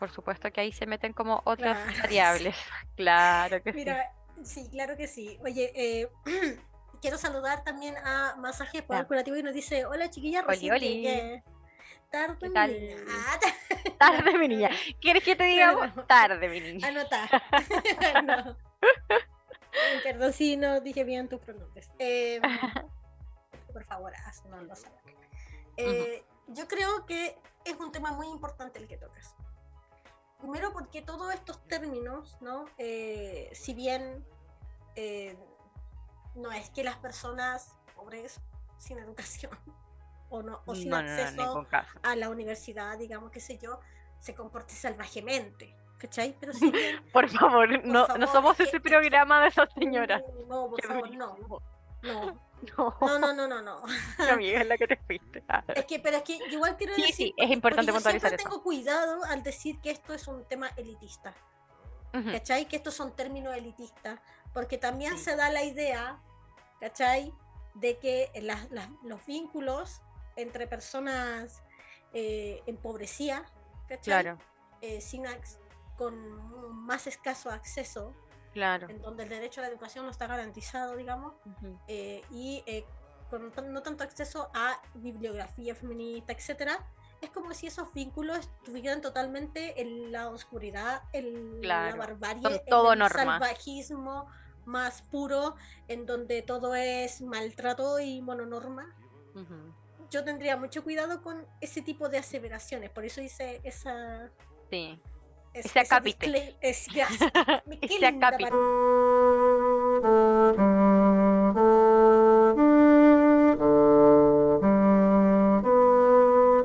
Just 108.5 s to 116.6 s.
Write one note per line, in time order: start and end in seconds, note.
108.50 110.01 B3
110.02 110.52 A3
110.56 111.54 G3
111.54 112.54 A3
112.54 113.56 D4
113.58 114.59 D3
114.60 115.62 G3
115.62 116.64 B3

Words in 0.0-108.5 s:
Por supuesto que ahí se meten como otras Claro sí. variables. Claro que sí. Mira, sí, claro que sí. Oye, eh, quiero saludar también a Masaje Poder. Curativo y nos dice, hola chiquilla, Oli, recién oli. llegué". Tarde, ¿Qué mi niña. Ah, ta- Tarde, mi niña. ¿Quieres que te diga? No, no. Tarde, mi niña. Anotar. no. Perdón si no dije bien tus pronombres. Eh, por favor, haznoslo saber. Eh, Yo creo que es un tema muy importante el que tocas. Primero porque todos estos términos, ¿no? Eh, si bien eh, no es que las personas pobres sin educación o, no, o sin No, no, acceso a la universidad, digamos, qué sé yo, se comporte salvajemente, ¿cachai? Pero si bien Por favor, no, no favor, somos es ese programa de esas señoras. No, por favor, no. no, No, no, no, no, no, no. mi amiga es la que te fuiste. Es que, pero es que igual quiero Sí, decir, sí, es importante yo siempre eso. tengo cuidado al decir que esto es un tema elitista, Ujú, ¿cachai? Que estos son términos elitistas, porque también Sí. se da la idea ¿cachai? De que las- las- los vínculos entre personas eh, empobrecía, ¿cachai? Claro, Eh, sin con más escaso acceso, claro. en donde el derecho a la educación no está garantizado, digamos, Ujú. eh, y eh, con no tanto acceso a bibliografía feminista, etcétera, es como si esos vínculos estuvieran totalmente en la oscuridad, en la Claro, barbarie, son en todo el norma. salvajismo más puro, en donde todo es maltrato y mononorma. Ujú. Yo tendría mucho cuidado con ese tipo de aseveraciones, por eso hice esa... Sí, es- disclaim- es-. Qué linda acápite.